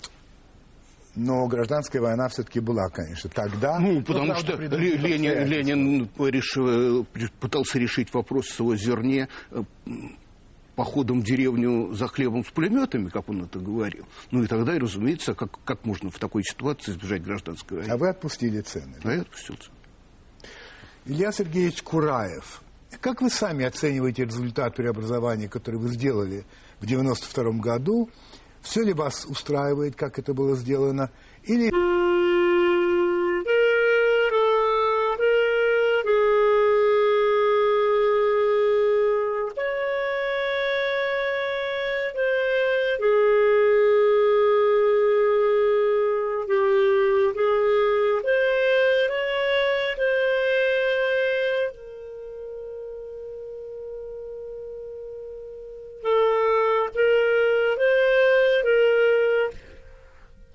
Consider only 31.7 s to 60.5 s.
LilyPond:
\new Staff \with { instrumentName = "clarinet" } { \time 4/4 \tempo 4 = 69 f'2 ais'4 a'4 | ais'4 gis'2.~ | gis'4 cis''2. | c''4 gis'2.~ |
gis'4 g'4 gis'4 c''4 | cis''4 c''2 ais'4~ | ais'1 | a'4 ais'4 c''4 ais'4 | }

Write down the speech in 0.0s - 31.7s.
Но гражданская война все-таки была, конечно, тогда. Ну, потому ну, что Ленин, Ленин решил, пытался решить вопрос о зерне э, походом в деревню за хлебом с пулеметами, как он это говорил. Ну и тогда, разумеется, как, как можно в такой ситуации избежать гражданской войны. А вы отпустили цены? А я отпустил цены. Илья Сергеевич Кураев. Как вы сами оцениваете результат преобразования, который вы сделали в 1992 году? Все ли вас устраивает, как это было сделано, или